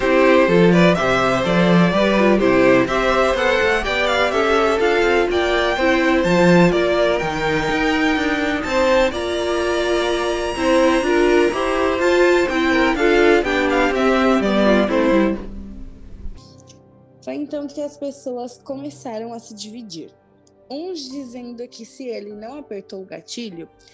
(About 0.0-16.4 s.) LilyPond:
<<
  \new Staff \with { instrumentName = "violin" } { \time 4/4 \tempo 4 = 125 c''4. d''8 e''4 d''4~ | d''4 c''4 e''4 fis''4 | g''8 f''8 e''4 f''4 g''4~ | g''4 a''4 d''4 g''4~ |
g''2 a''4 ais''4~ | ais''1~ | ais''4 a''4 g''4 f''4 | g''8 f''8 e''4 d''4 c''4 | }
  \new Staff \with { instrumentName = "violin" } { \time 4/4 g'4 a'8 b'8 c''2 | b'4 g'4 c''2 | d''4 a'2 d''4 | c''2 ais'2~ |
ais'2 c''4 d''4~ | d''2 c''4 ais'4 | c''2~ c''8 ais'8 a'4 | g'2~ g'8 f'8 e'4 | }
  \new Staff \with { instrumentName = "viola" } { \time 4/4 e'4 f'4 g'4 a'4 | g'8 f'8 e'4 g'4 a'4 | g'2 f'2 | e'4 f'2 dis'4~ |
dis'2. f'4~ | f'2 e'4 f'4 | g'4 f'4 e'4 f'4 | d'4 c'4 b4 c'8 e'8 | }
  \new Staff \with { instrumentName = "cello" } { \time 4/4 c'4 f4 c4 f4 | g4 c4 c'4 b8 a8 | b4 cis'4 d'8 c'8 ais4 | c'4 f4 ais4 dis4 |
dis'4 d'4 c'4 ais4~ | ais2 c'4 d'4 | e'4 f'4 c'4 d'4 | b4 c'4 g4 a8 g8 | }
>>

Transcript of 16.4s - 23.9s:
Foi então que as pessoas começaram a se dividir. uns dizendo que se ele não apertou o gatilho,